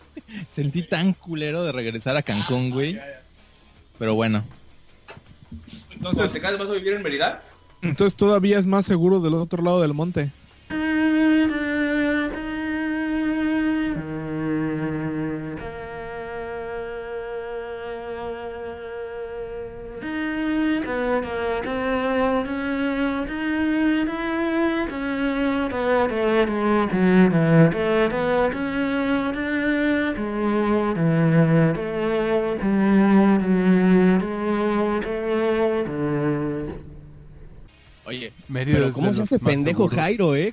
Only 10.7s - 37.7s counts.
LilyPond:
\new Staff \with { instrumentName = "cello" } { \time 4/4 \tempo 4 = 74 dis'4 d'4 dis'2 | dis2 ais2~ | ais2.~ ais8 dis'8~ | dis'8 b8 ais8 c'4 cis'4 dis'8~ |
dis'8 e'4 cis'4 b8 a8 gis8 | fis8 e8 a8 b8 cis'4 d'4 | gis4 e4 a4 g4 | fis4 gis4 a4 d4 | }